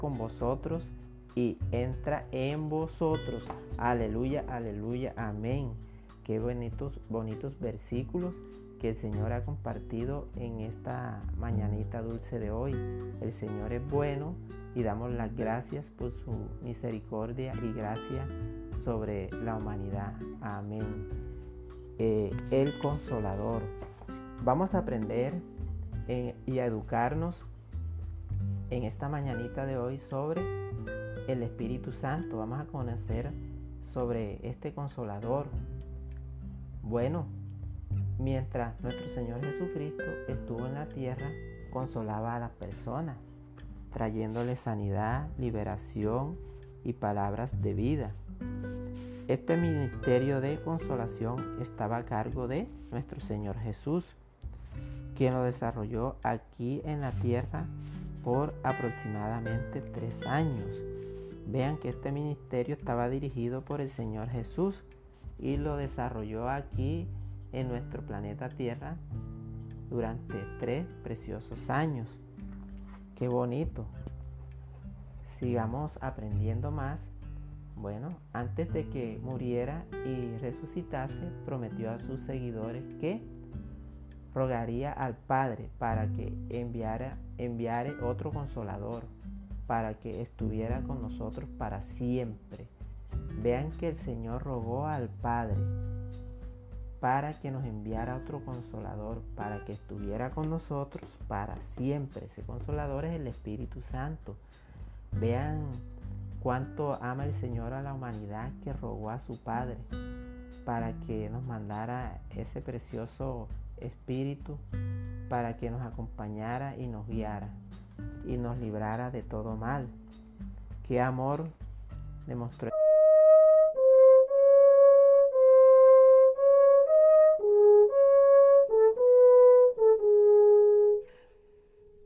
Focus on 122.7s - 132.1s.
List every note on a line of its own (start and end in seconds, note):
122.70 123.74 D#5
123.75 124.27 C5
124.27 125.31 C#5
125.31 126.35 C5
126.35 126.86 C#5
126.86 127.38 D#5
127.39 127.89 G#4
127.89 128.67 C#5
128.69 128.95 A4
128.96 129.74 B4
129.77 129.99 A4
129.99 131.03 G#4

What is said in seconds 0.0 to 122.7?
con vosotros y entra en vosotros. Aleluya, aleluya, amén. Qué bonitos, bonitos versículos que el Señor ha compartido en esta mañanita dulce de hoy. El Señor es bueno y damos las gracias por su misericordia y gracia sobre la humanidad. Amén. Eh, el consolador. Vamos a aprender y a educarnos en esta mañanita de hoy sobre el Espíritu Santo. Vamos a conocer sobre este consolador. Bueno, mientras nuestro Señor Jesucristo estuvo en la tierra, consolaba a las personas, trayéndole sanidad, liberación y palabras de vida. Este ministerio de consolación estaba a cargo de nuestro Señor Jesús quien lo desarrolló aquí en la tierra por aproximadamente tres años. Vean que este ministerio estaba dirigido por el Señor Jesús y lo desarrolló aquí en nuestro planeta Tierra durante tres preciosos años. Qué bonito. Sigamos aprendiendo más. Bueno, antes de que muriera y resucitase, prometió a sus seguidores que rogaría al Padre para que enviara, enviare otro consolador, para que estuviera con nosotros para siempre. Vean que el Señor rogó al Padre para que nos enviara otro consolador, para que estuviera con nosotros para siempre. Ese consolador es el Espíritu Santo. Vean cuánto ama el Señor a la humanidad que rogó a su Padre para que nos mandara ese precioso Espíritu para que nos acompañara y nos guiara y nos librara de todo mal. Qué amor demostró